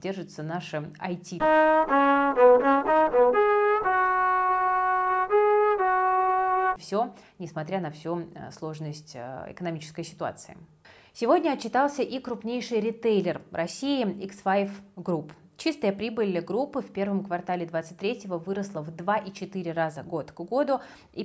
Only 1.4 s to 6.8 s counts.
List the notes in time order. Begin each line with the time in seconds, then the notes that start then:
1.40 D#4
1.89 C#4
2.35 B3
2.60 C#4
2.87 D#4
3.11 B3
3.33 G#4
3.84 F#4
5.29 G#4
5.78 F#4